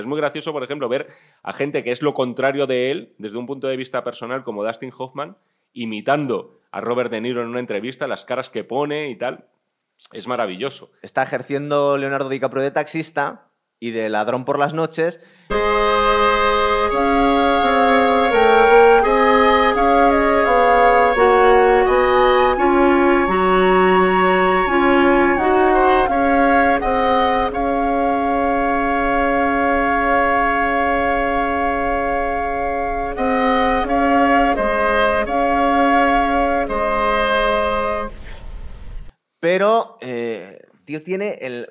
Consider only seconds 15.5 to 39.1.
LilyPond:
<<
  \new Staff \with { instrumentName = "flute" } { \time 4/4 \tempo 4 = 85 dis''2 f''2 | g''4 gis''4 f''8 dis''8 f''4 | fis''4 gis''2 ais''4~ | ais''4 gis''4 fis''4 f''4 |
fis''4 f''2.~ | f''1~ | f''4 fis''4 f''4 dis''4 | f''2 dis''2 | }
  \new Staff \with { instrumentName = "oboe" } { \time 4/4 c''2 cis''2~ | cis''4 dis''4 cis''2~ | cis''4 dis''4 cis''2~ | cis''2~ cis''8 c''8 cis''4 |
dis''4 cis''2.~ | cis''1~ | cis''4 dis''4 cis''4 c''4 | cis''2 c''2 | }
  \new Staff \with { instrumentName = "clarinet" } { \time 4/4 gis'1 | ais'4 gis'2. | fis'2 f'4 fis'4~ | fis'4 f'4 fis'4 gis'4~ |
gis'1~ | gis'1~ | gis'1~ | gis'1 | }
  \new Staff \with { instrumentName = "bassoon" } { \time 4/4 gis2 cis'4 c'4 | a8 ais8 c'4 cis'4 b4 | ais4 b4 cis'4 fis4~ | fis4 cis'4 dis'4 cis'4 |
c'4 cis'2.~ | cis'1~ | cis'4 c'4 cis'4 gis4 | cis'2 gis2 | }
>>